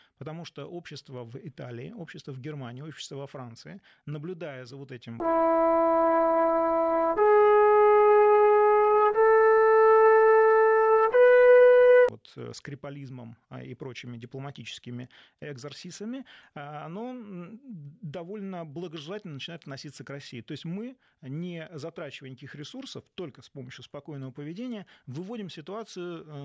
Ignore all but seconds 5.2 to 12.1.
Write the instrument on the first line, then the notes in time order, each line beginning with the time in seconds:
trombone
5.20 E4
7.16 G#4
9.13 A4
11.12 B4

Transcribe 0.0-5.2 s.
Потому что общество в Италии, общество в Германии, общество во Франции, наблюдая за вот этим